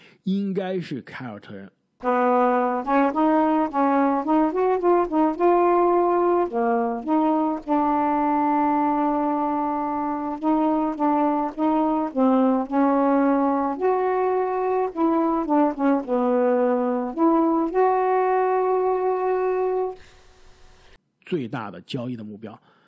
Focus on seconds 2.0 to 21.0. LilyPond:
\new Staff \with { instrumentName = "saxophone" } { \time 4/4 \tempo 4 = 107 b4. cis'8 dis'4 cis'4 | dis'8 fis'8 f'8 dis'8 f'2 | ais4 dis'4 d'2~ | d'2. dis'4 |
d'4 dis'4 c'4 cis'4~ | cis'4 fis'2 e'4 | d'8 cis'8 b2 e'4 | fis'1 | }